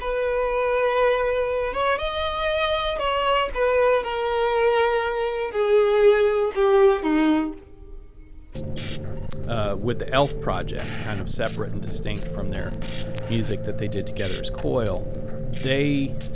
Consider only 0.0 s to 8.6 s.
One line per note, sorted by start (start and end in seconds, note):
0.00 1.73 B4
1.73 1.98 C#5
1.98 2.99 D#5
2.99 3.49 C#5
3.54 4.03 B4
4.03 5.51 A#4
5.51 6.52 G#4
6.55 7.02 G4
7.02 7.53 D#4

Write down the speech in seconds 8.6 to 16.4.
uh, with the ELpH Project, kind of separate and distinct from their music that they did together as Coil, they